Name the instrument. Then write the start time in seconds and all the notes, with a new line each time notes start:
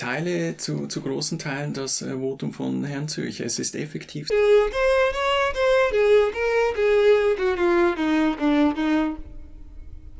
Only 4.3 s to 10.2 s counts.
violin
4.30 G#4
4.72 C5
5.13 C#5
5.54 C5
5.91 G#4
6.33 A#4
6.75 G#4
7.38 F#4
7.57 F4
7.96 D#4
8.39 D4
8.75 D#4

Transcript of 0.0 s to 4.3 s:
teile zu, zu großen Teilen das äh, Votum von Herrn Zürcher. Es ist effektiv